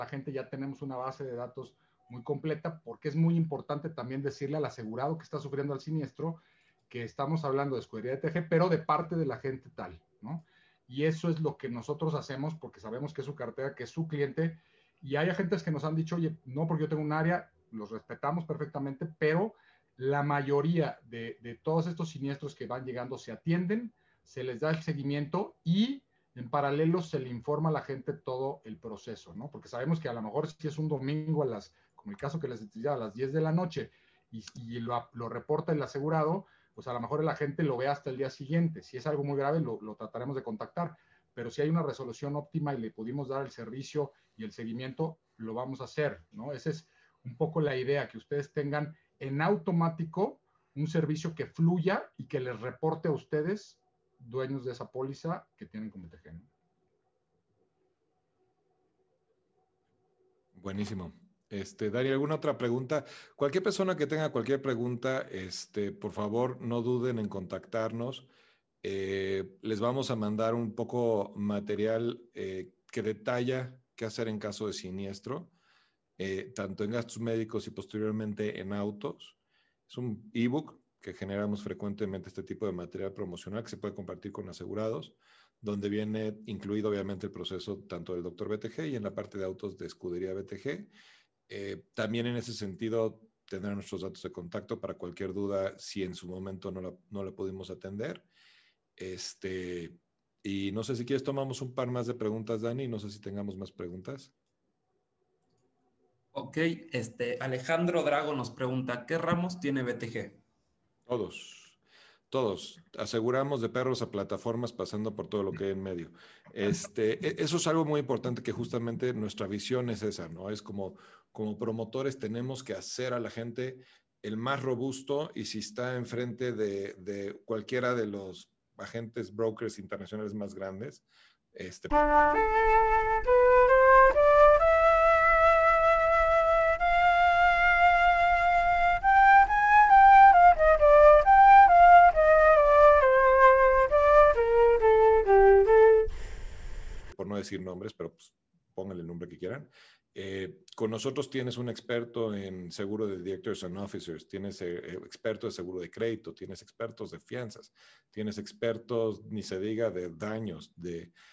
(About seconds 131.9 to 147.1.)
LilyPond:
\new Staff \with { instrumentName = "flute" } { \time 4/4 \tempo 4 = 135 d'4 a'2 b'4 | c''4 d''4 e''2~ | e''2. f''4~ | f''1 |
g''4 gis''4 g''4 f''8 dis''8 | d''4 g''4 f''4 dis''4 | d''4 c''2 d''4 | ais'4 a'4 g'4 a'4 | }